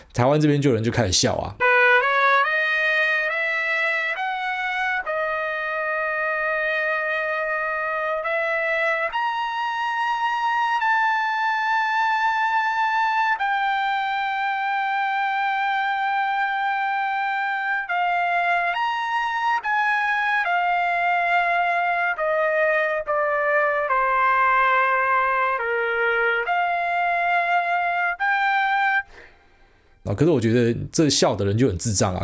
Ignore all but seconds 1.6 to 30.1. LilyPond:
\new Staff \with { instrumentName = "trumpet" } { \time 4/4 \tempo 4 = 70 b'8 cis''8 dis''4 e''4 fis''4 | dis''2.~ dis''8. e''16~ | e''8. ais''2 a''4~ a''16~ | a''4.~ a''16 g''2~ g''16~ |
g''2. f''4 | ais''4 gis''4 f''2 | dis''4 d''4 c''2 | ais'4 f''2 g''4 | }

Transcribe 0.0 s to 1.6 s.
台湾这边就有人就开始笑啊！